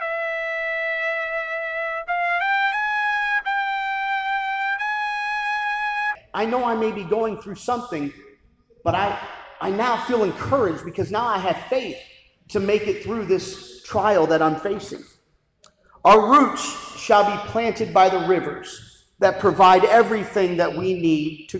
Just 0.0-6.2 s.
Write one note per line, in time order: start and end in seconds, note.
0.00 2.05 E5
2.07 2.40 F5
2.40 2.72 G5
2.72 3.40 G#5
3.44 4.78 G5
4.78 6.14 G#5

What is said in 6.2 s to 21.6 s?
I know I may be going through something, but I, I now feel encouraged because now I have faith to make it through this trial that I'm facing. Our roots shall be planted by the rivers that provide everything that we need to